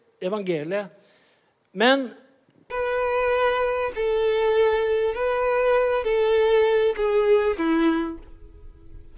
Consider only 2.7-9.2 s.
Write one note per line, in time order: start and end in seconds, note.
2.70 3.91 B4
3.95 5.14 A4
5.14 6.04 B4
6.04 6.95 A4
6.96 7.57 G#4
7.57 8.18 E4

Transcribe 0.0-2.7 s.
evangeliet. Men